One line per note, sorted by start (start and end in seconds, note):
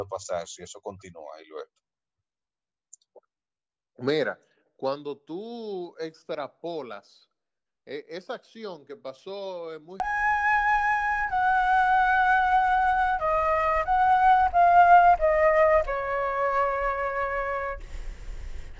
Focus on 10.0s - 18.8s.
10.00 11.29 G#5
11.29 13.19 F#5
13.19 13.84 D#5
13.85 14.49 F#5
14.52 15.17 F5
15.18 15.83 D#5
15.86 17.79 C#5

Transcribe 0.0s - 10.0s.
pasar si eso continúa, Gilberto. Mira, cuando tú extrapolas esa acción que pasó muy